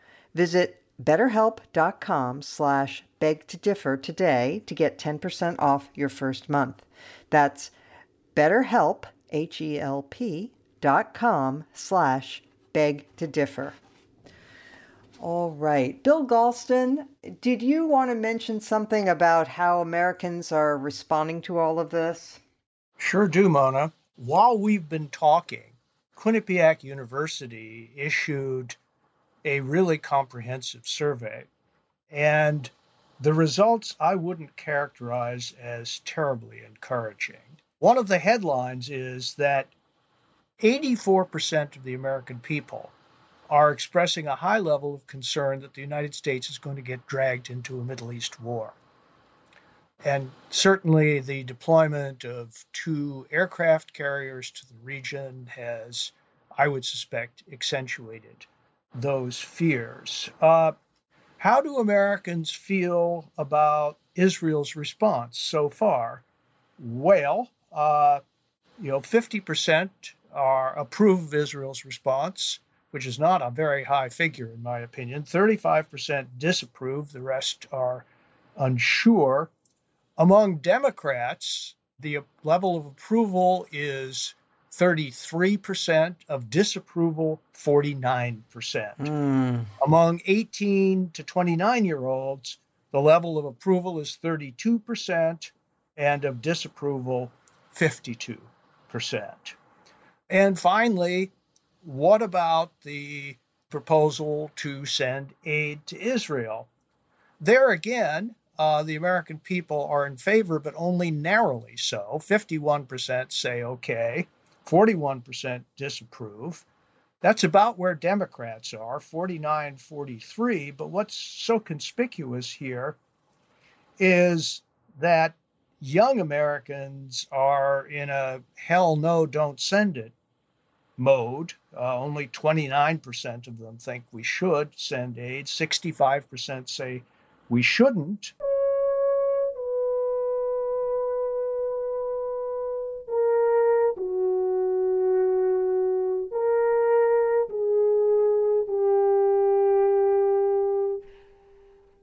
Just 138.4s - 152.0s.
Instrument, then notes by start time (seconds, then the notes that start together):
horn
138.40 C#5
139.55 B4
143.07 A#4
143.96 F#4
146.31 A#4
147.49 G#4
148.67 G4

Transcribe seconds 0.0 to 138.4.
Visit betterhelp.com slash beg to differ today to get 10% off your first month. That's betterhelp, H-E-L-P dot com slash beg to differ. All right. Bill Galston, did you want to mention something about how Americans are responding to all of this? Sure do, Mona. While we've been talking, Quinnipiac University issued a really comprehensive survey. And the results I wouldn't characterize as terribly encouraging. One of the headlines is that 84% of the American people are expressing a high level of concern that the United States is going to get dragged into a Middle East war. And certainly the deployment of two aircraft carriers to the region has, I would suspect, accentuated those fears. Uh, how do Americans feel about Israel's response so far? Well, uh, you know, 50% are approve of Israel's response, which is not a very high figure in my opinion. 35% disapprove, the rest are unsure. Among Democrats, the level of approval is 33% of disapproval, 49%. Mm. Among 18 to 29 year olds, the level of approval is 32% and of disapproval, 52%. And finally, what about the proposal to send aid to Israel? There again, uh, the American people are in favor, but only narrowly so. 51% say okay, 41% disapprove. That's about where Democrats are, 49 43. But what's so conspicuous here is that young Americans are in a hell no, don't send it mode. Uh, only 29% of them think we should send aid, 65% say we shouldn't.